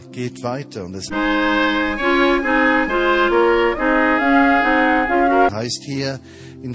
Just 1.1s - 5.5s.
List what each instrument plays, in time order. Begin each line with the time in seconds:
1.10 bassoon G#3, clarinet D#4, oboe C5, flute G#5
1.96 bassoon C#4, clarinet F4, oboe C#5
2.42 bassoon C4, clarinet D#4, oboe G#4
2.86 bassoon G#3, clarinet F4, oboe C5
3.30 bassoon A#3, oboe A#4, flute C#5
3.75 bassoon C4, clarinet D#4, oboe G#4, flute D#5
4.18 bassoon C#4, clarinet C#4, flute F5
4.60 bassoon C4, clarinet D#4, flute F#5
5.07 bassoon C#4, clarinet F4, flute F5
5.26 clarinet F#4, oboe A#4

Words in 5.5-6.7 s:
heißt hier in